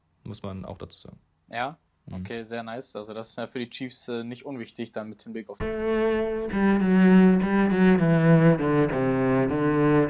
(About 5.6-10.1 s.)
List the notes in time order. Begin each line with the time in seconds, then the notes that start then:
5.60 A3
6.52 G3
6.80 F#3
7.42 G3
7.70 F#3
7.98 E3
8.58 D3
8.91 C3
9.49 D3